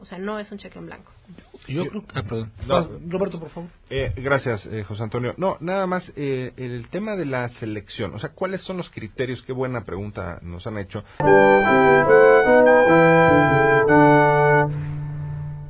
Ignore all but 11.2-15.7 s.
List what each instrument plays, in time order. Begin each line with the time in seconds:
11.20 tuba G3, trombone D4, horn B4, trumpet G5
11.64 tuba C4, trombone E4, horn G4
11.85 tuba B3
12.03 tuba A3, horn C5, trumpet F#5
12.44 tuba B3, trombone D#4, horn B4
12.65 trumpet G5
12.85 tuba E3, trombone E4
13.27 tuba D3
13.47 tuba C#3, horn A4
13.87 tuba D3, trombone D4, trumpet F#5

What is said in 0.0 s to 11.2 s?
O sea, no es un cheque en blanco. Yo creo ah, perdón. Ah, Roberto, por favor. Eh, gracias, eh, José Antonio. No, nada más eh, el tema de la selección. O sea, ¿cuáles son los criterios? Qué buena pregunta nos han hecho.